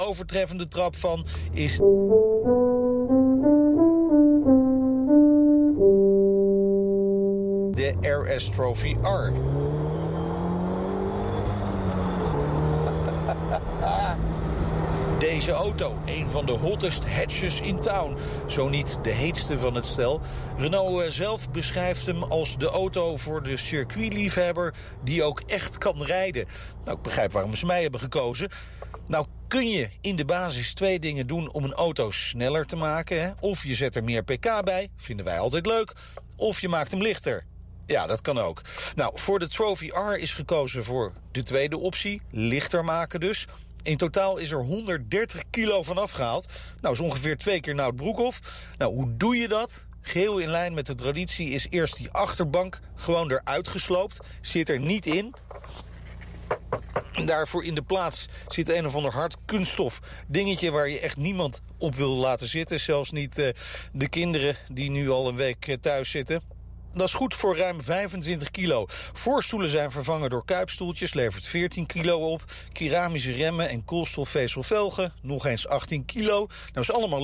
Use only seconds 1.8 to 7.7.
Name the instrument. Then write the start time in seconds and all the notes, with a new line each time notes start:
tuba
1.80 G3
2.08 A3
2.44 B3
3.08 C4
3.42 D4
3.77 E4
4.08 D4
4.45 C4
5.07 D4
5.78 G3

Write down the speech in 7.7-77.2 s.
de RS Trophy R. Deze auto, een van de hottest hatches in town. Zo niet de heetste van het stel. Renault eh, zelf beschrijft hem als de auto voor de circuitliefhebber... die ook echt kan rijden. Nou, ik begrijp waarom ze mij hebben gekozen. Nou kun je in de basis twee dingen doen om een auto sneller te maken. Hè? Of je zet er meer pk bij, vinden wij altijd leuk. Of je maakt hem lichter. Ja, dat kan ook. Nou, voor de Trophy R is gekozen voor de tweede optie. Lichter maken dus. In totaal is er 130 kilo van afgehaald. Nou, is ongeveer twee keer Nout Broekhoff. Nou, hoe doe je dat? Geheel in lijn met de traditie is eerst die achterbank gewoon eruit gesloopt. Zit er niet in. Daarvoor in de plaats zit een of ander hard kunststof dingetje... waar je echt niemand op wil laten zitten. Zelfs niet uh, de kinderen die nu al een week uh, thuis zitten. Dat is goed voor ruim 25 kilo. Voorstoelen zijn vervangen door kuipstoeltjes, levert 14 kilo op. Keramische remmen en koolstofvezelvelgen, nog eens 18 kilo. Nou is allemaal